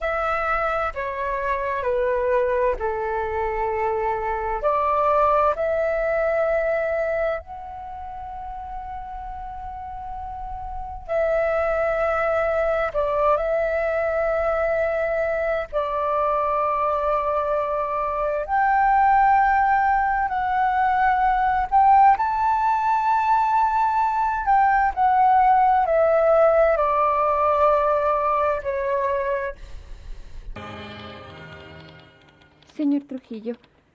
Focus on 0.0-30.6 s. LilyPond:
\new Staff \with { instrumentName = "flute" } { \time 4/4 \tempo 4 = 65 e''4 cis''4 b'4 a'4~ | a'4 d''4 e''2 | fis''1 | e''2 d''8 e''4.~ |
e''4 d''2. | g''2 fis''4. g''8 | a''2~ a''8 g''8 fis''4 | e''4 d''2 cis''4 | }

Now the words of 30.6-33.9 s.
Señor Trujillo,